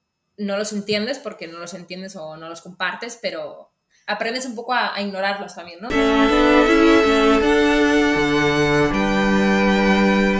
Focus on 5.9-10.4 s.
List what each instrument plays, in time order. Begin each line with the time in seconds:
5.90 cello A3, viola C#4, violin A4 E5
6.29 cello B3, viola D4
6.66 cello C#4, viola E4
7.03 cello A3, viola C#4
7.40 cello D4, viola D4, violin F#5
8.15 cello D3
8.91 cello G3, violin B4 G5